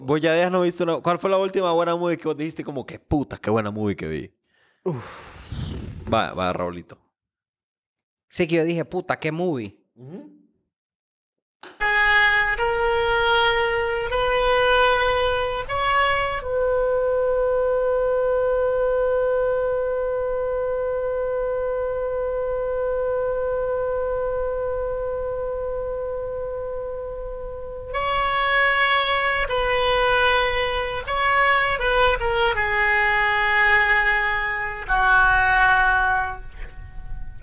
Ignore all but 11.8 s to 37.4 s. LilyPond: \new Staff \with { instrumentName = "oboe" } { \time 4/4 \tempo 4 = 78 gis'4 ais'2 b'4~ | b'4 cis''4 b'2~ | b'1~ | b'1~ |
b'1~ | b'4 cis''2 b'4~ | b'4 cis''4 b'8 ais'8 gis'4~ | gis'2 fis'2 | }